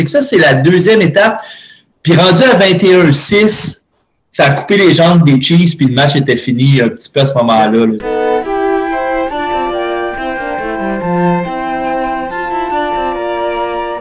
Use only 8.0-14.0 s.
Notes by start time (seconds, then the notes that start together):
8.00 B3 D#4 A4 F#5
8.41 E4 G4 G5
8.90 C5
9.28 D4 F4 D5 A5
9.52 C4
9.69 A#3 G5
10.15 C4 E4 C5
10.36 A#3 D4
10.58 A3 E4
10.79 G3
11.00 F3 F4 A5
11.42 C4 E4 G5
12.29 F4 A5
12.51 E4
12.70 D4 D5
12.95 C4
13.14 A#3 A#5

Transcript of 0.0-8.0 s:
que ça, c'est la deuxième étape. Puis rendu à 21-6, ça a coupé les jambes des Chiefs, puis le match était fini un petit peu à ce moment-là. Il